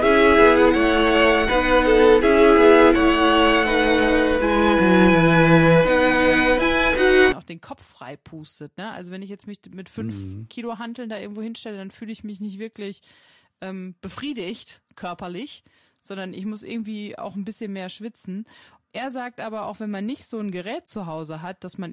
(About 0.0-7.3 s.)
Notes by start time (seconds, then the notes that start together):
0.00 C#4 E4 G#4 E5
0.38 B3
0.56 F#5
0.73 A3 C#5
1.48 B3 D#4 B4
1.86 A4
2.21 C#4 E4 G#4 E5
2.56 B3
2.93 A3 C#5 F#5
3.64 D#4 B4
4.40 G#3 E4 G#5
4.79 F#3
5.12 E3
5.84 B3 D#4 F#5
6.57 E4 G#5
6.95 D#4 F#4 F#5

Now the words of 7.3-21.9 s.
auch den Kopf frei pustet. Ne? Also wenn ich jetzt mich mit fünf mhm. Kilo Hanteln da irgendwo hinstelle, dann fühle ich mich nicht wirklich ähm, befriedigt körperlich, sondern ich muss irgendwie auch ein bisschen mehr schwitzen. Er sagt aber, auch wenn man nicht so ein Gerät zu Hause hat, dass man